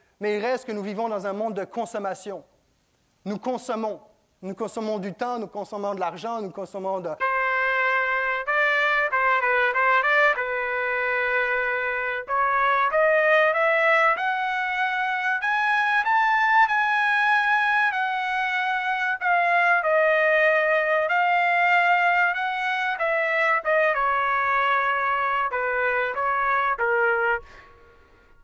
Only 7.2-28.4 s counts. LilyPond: \new Staff \with { instrumentName = "trumpet" } { \time 4/4 \tempo 4 = 95 c''2 d''4 c''8 b'8 | c''8 d''8 b'2. | cis''4 dis''4 e''4 fis''4~ | fis''4 gis''4 a''4 gis''4~ |
gis''4 fis''2 f''4 | dis''2 f''2 | fis''4 e''4 dis''8 cis''4.~ | cis''4 b'4 cis''4 ais'4 | }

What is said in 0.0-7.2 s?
mais il reste que nous vivons dans un monde de consommation. Nous consommons. Nous consommons du temps, nous consommons de l'argent, nous consommons